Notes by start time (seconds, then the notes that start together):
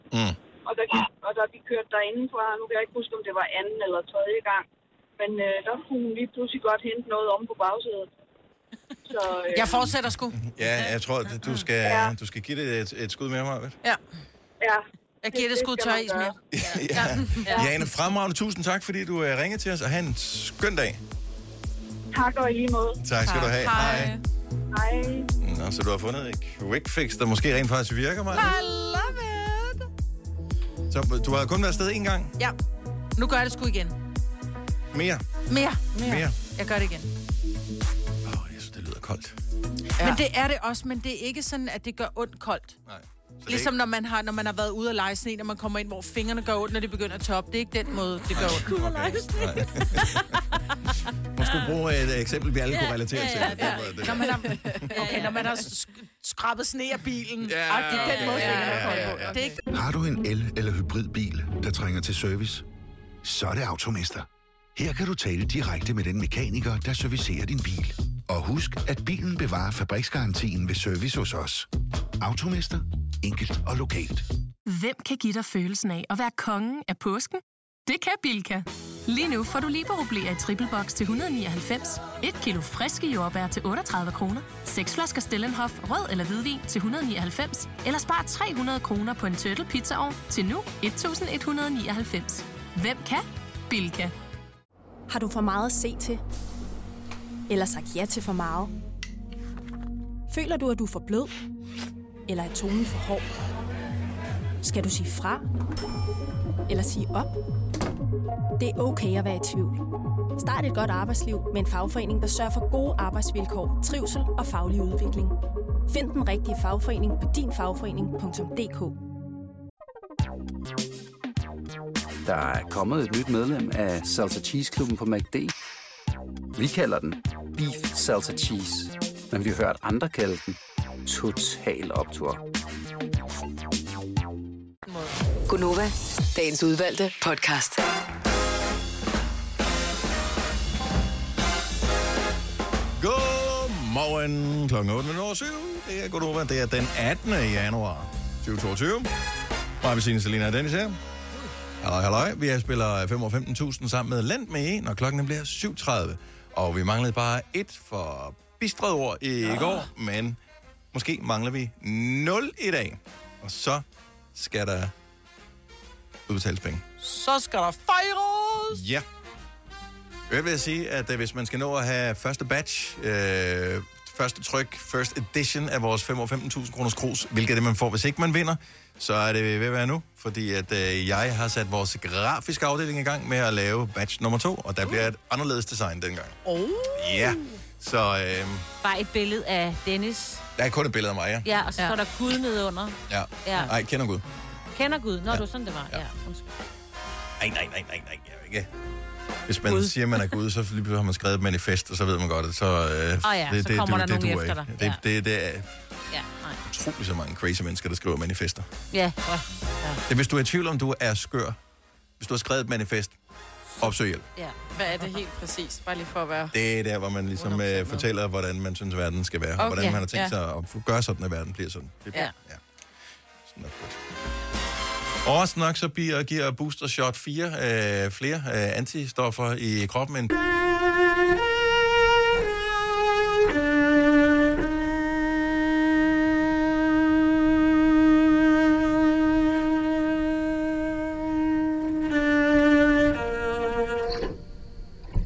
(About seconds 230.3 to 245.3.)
230.30 F4
231.36 A#4
232.41 G#4
233.50 D4
234.60 D#4
242.10 D4
243.14 A#3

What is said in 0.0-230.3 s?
Mm. Og da, og da vi kørte derinde fra, nu kan jeg ikke huske, om det var anden eller tredje gang, men øh, der kunne hun lige pludselig godt hente noget om på bagsædet. Så, øh, Jeg fortsætter sgu. Ja, jeg tror, du skal, Ja. du skal give det et, et skud mere, Marvitt. Ja. Ja. Jeg giver det skud skal tør is mere. Ja. Jane, fremragende, tusind tak, fordi du uh, ringede til os, og have en skøn dag. Tak og i lige måde. Tak skal du have. Hej. Hej. Nå, så du har fundet et quick fix, der måske rent faktisk virker, mig. I love it. Så du har kun været afsted en gang? Ja. Nu gør jeg det sgu igen. Mere? Mere. Mere. Jeg gør det igen. Det lyder koldt. Ja. Men det er det også, men det er ikke sådan, at det gør ondt koldt. Nej. Ligesom når man, har, når man har været ude at lege sne, når man kommer ind, hvor fingrene gør ondt, når de begynder at toppe. Det er ikke den måde, det gør ondt. Lege Man skulle bruge et eksempel, vi alle kunne relatere til. Ja, ja, ja. Når man har, okay, når man har sk- skrabet sne af bilen. Ja, det er den måde, fingrene gør ondt. Det ikke Har du en el- eller hybridbil, der trænger til service? Så er det Automester. Her kan du tale direkte med den mekaniker, der servicerer din bil. Og husk, at bilen bevarer fabriksgarantien ved service hos os. Automester. Enkelt og lokalt. Hvem kan give dig følelsen af at være kongen af påsken? Det kan Bilka! Lige nu får du liberobleer i triple box til 199, et kilo friske jordbær til 38 kroner, seks flasker Stellenhof rød eller hvidvin til 199, eller spar 300 kroner på en turtle pizzaovn til nu 1199. Hvem kan? Bilka. Har du for meget at se til? Eller sagt ja til for meget? Føler du, at du er for blød? Eller er tonen for hård? Skal du sige fra? Eller sige op? Det er okay at være i tvivl. Start et godt arbejdsliv med en fagforening, der sørger for gode arbejdsvilkår, trivsel og faglig udvikling. Find den rigtige fagforening på dinfagforening.dk. Der er kommet et nyt medlem af Salsa Cheese Klubben på MACD. Vi kalder den Beef Salsa Cheese, men vi har hørt andre kalde den Total Optor. Gunova, dagens udvalgte podcast. Godmorgen klokken 8.07. Det er Godova. Det er den 18. januar 2022. Mig, Bettine, Selina og Dennis her. Halløj, halløj. Vi spiller 5 15.000 sammen med Lend med en, og klokken bliver 7.30. Og vi manglede bare et for bistret ord i ja. går, men måske mangler vi 0 i dag. Og så skal der udbetales penge. Så skal der fejres! Ja. Jeg vil sige, at øh, hvis man skal nå at have første batch, øh, første tryk, first edition af vores 5 15.000 kroners krus, hvilket er det, man får, hvis ikke man vinder, så er det ved at være nu, fordi at øh, jeg har sat vores grafiske afdeling i gang med at lave batch nummer to, og der bliver et anderledes design dengang. Oh. Ja, så øh, Bare et billede af Dennis. der er kun et billede af mig, ja. Ja, og så ja. står der Gud nedunder. Ja. Ja. Ej, kender Gud. Kender Gud? Nå, Ja. du sådan, det var. Ja. ja. undskyld. Nej, nej, nej, nej, nej, jeg er ikke. Hvis man Gud. siger, man er Gud, så lige pludselig har man skrevet et manifest, og så ved man godt, at så... Øh, Åh ja, så kommer der nogen duer efter dig. Det, Ja. det, det er Ja, nej. utroligt så mange crazy mennesker, der skriver manifester. Ja. ja. Det er, hvis du er i tvivl om, du er skør, hvis du har skrevet et manifest, opsøg hjælp. ja. Hvad er det helt præcis? Bare lige for at være... Det er der, hvor man ligesom øh, fortæller, hvordan man synes, verden skal være, okay. og hvordan man har tænkt ja. sig at gøre sådan, at verden bliver sådan. Det, Ja. ja. Sådan er godt. Overraskende nok så bliver, giver booster shot 4 øh, flere øh, antistoffer i kroppen end